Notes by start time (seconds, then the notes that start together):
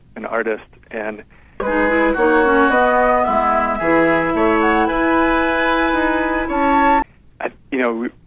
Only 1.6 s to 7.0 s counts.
1.60 G#3 G#4 B4
1.67 D#4
1.88 E4
2.13 A#3 D#4 F#4 C#5
2.44 C#4
2.68 B3 D#5
3.24 G#3 E4 E5
3.78 E3 E4 G#4
4.34 A3 C#5
4.60 F#5
4.86 E4 B4 G#5
5.93 D#4
6.48 C#4 C#5 A5